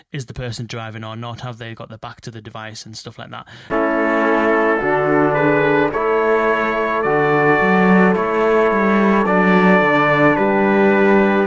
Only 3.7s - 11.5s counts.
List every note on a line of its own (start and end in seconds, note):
3.70 4.80 A3
3.70 4.81 C#4
3.70 4.79 E4
3.70 5.34 A4
4.79 5.92 D3
4.79 5.92 D4
4.79 5.35 F#4
5.34 5.90 G#4
5.34 5.89 B4
5.92 7.04 A3
5.92 7.04 E4
5.92 10.36 A4
5.92 7.02 C#5
7.02 7.60 D3
7.02 8.13 F#4
7.02 8.13 D5
7.60 8.15 F#3
8.13 8.71 A3
8.13 9.24 E4
8.13 9.26 C#5
8.71 9.26 G3
9.26 9.81 F#3
9.26 11.47 D4
9.26 10.36 D5
9.81 10.36 D3
10.36 11.47 G3
10.36 11.47 G4
10.36 11.47 B4